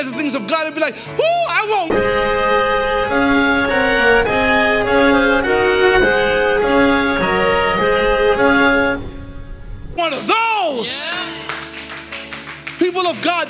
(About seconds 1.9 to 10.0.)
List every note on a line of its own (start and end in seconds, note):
1.90 3.09 G#3
1.90 3.68 G#4
1.90 3.09 C5
1.90 3.08 D#5
3.09 3.68 C#4
3.09 4.26 C#5
3.09 3.68 F5
3.68 3.97 C4
3.68 4.25 A#4
3.68 4.25 F#5
3.97 4.27 A#3
4.25 4.86 C4
4.25 5.43 G#4
4.25 4.84 D#5
4.25 4.83 G#5
4.84 5.45 C#4
4.84 5.12 C#5
4.84 5.43 F5
5.12 5.41 C5
5.43 6.02 D#4
5.43 6.01 F#4
5.43 5.99 A#4
5.43 6.60 F#5
5.99 6.61 G#3
5.99 7.20 G#4
5.99 6.58 C5
6.61 7.19 C#4
6.61 7.79 C#5
6.61 7.20 F5
7.19 7.77 F#3
7.19 7.78 A#4
7.19 8.37 D#5
7.78 8.35 G#3
7.78 8.96 G#4
7.78 8.38 C5
8.35 8.94 C#4
8.35 8.97 C#5
8.35 8.96 F5